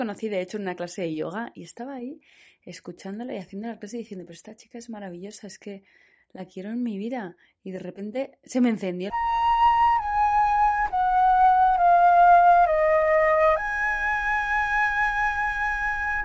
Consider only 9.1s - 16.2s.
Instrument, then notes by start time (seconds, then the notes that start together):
flute
9.10 A#5
9.98 G#5
10.90 F#5
11.77 F5
12.66 D#5
13.56 G#5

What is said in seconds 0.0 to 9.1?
conocí de hecho en una clase de yoga y estaba ahí escuchándola y haciendo la clase diciendo, pero esta chica es maravillosa, es que la quiero en mi vida. Y de repente se me encendió